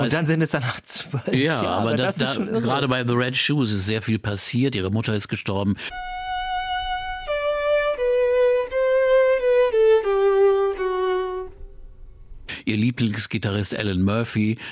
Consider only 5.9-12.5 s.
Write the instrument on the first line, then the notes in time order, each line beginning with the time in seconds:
violin
5.90 F#5
7.27 D5
7.97 B4
8.71 C5
9.39 B4
9.71 A4
10.04 G4
10.77 F#4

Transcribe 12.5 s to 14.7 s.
ihr Lieblingsgitarrist Alan Murphy